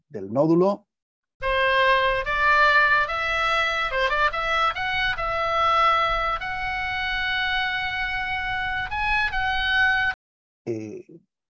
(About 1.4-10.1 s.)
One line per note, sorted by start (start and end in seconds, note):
1.42 2.25 C5
2.25 3.07 D5
3.07 3.91 E5
3.91 4.09 C5
4.09 4.30 D5
4.32 4.74 E5
4.74 5.16 F#5
5.16 6.40 E5
6.40 8.90 F#5
8.90 9.31 G#5
9.31 10.14 F#5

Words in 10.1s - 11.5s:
Eh,